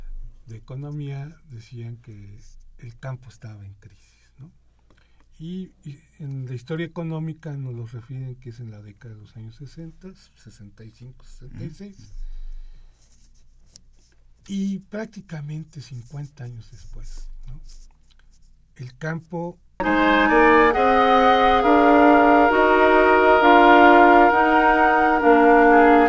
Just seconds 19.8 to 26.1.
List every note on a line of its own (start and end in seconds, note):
19.80 20.29 G#3
19.80 20.70 D#4
19.80 20.28 C5
19.80 20.72 G#5
20.28 20.74 A#3
20.28 20.73 D5
20.71 21.63 C4
20.71 22.49 G#4
20.71 21.63 D#5
20.71 21.62 F#5
21.62 22.49 D4
21.62 25.66 A#4
21.62 22.51 F5
22.49 23.39 D#4
22.49 23.39 F#4
22.49 23.42 D#5
23.40 24.30 D4
23.40 24.31 F4
23.40 24.30 F5
24.30 25.20 D#4
24.30 25.20 F#5
25.20 26.09 A#3
25.20 26.09 D4
25.20 26.09 F5
25.70 26.09 G#4